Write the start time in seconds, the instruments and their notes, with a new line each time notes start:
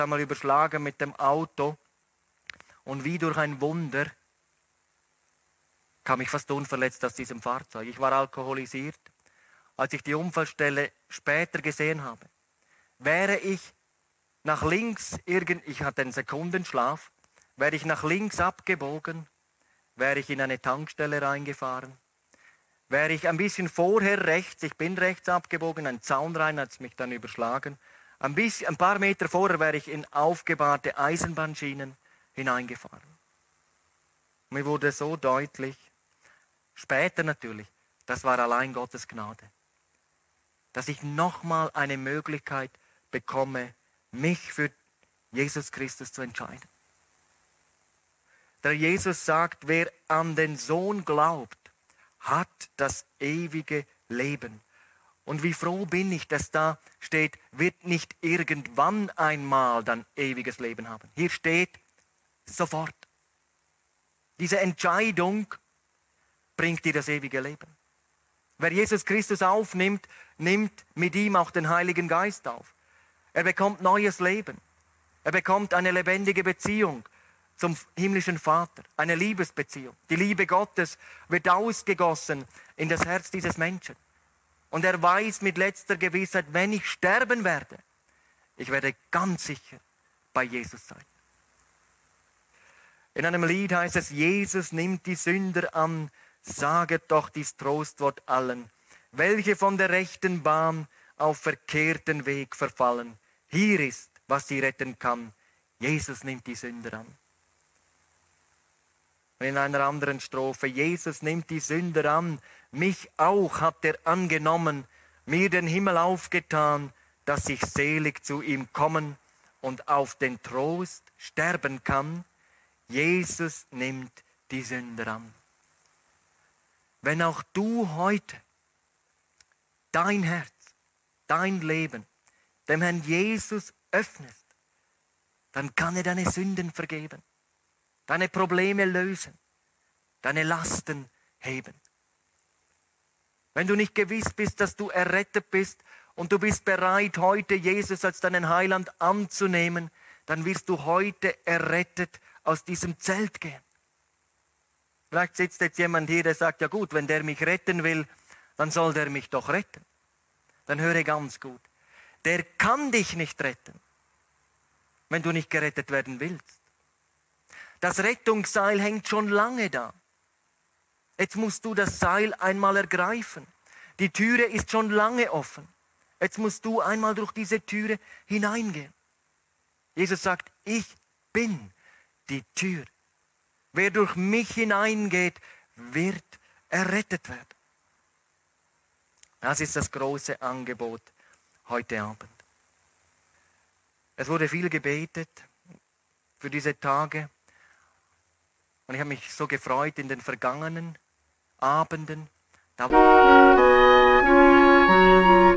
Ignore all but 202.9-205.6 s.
202.90 bassoon D#4, clarinet F#4, oboe A#4, flute F#5
203.23 bassoon C#4
203.54 bassoon B3, oboe D#5, flute G#5
204.21 bassoon C#4, clarinet F4, oboe C#5
204.86 bassoon F#3, clarinet F#4, flute A#5
205.24 clarinet F4